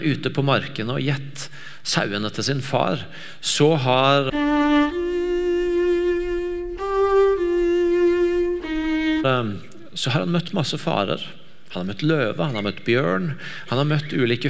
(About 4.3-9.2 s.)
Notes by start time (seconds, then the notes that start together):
4.32 D4
4.91 F4
6.78 G4
7.36 F4
8.63 D#4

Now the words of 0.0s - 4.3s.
ute på markene og gitt sauene til sin far, så har,